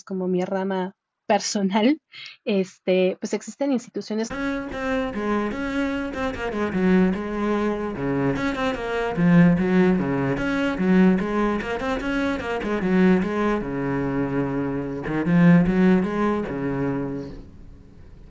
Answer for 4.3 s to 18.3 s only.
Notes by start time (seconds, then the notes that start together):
4.30 C#4
4.72 C4
5.14 G#3
5.51 C#4
6.14 C4
6.34 A#3
6.52 G#3
6.72 F#3
7.14 G#3
7.96 C#3
8.36 C#4
8.55 C4
8.75 A#3
9.16 F3
9.58 F#3
9.98 C#3
10.37 C#4
10.78 F#3
11.20 G#3
11.61 A#3
11.79 C4
12.00 C#4
12.40 A#3
12.63 G#3
12.81 F#3
13.22 G#3
13.61 C#3
15.07 D#3
15.25 F3
15.67 F#3
16.03 G#3
16.48 C#3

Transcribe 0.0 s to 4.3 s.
como mi rama personal, este, pues existen instituciones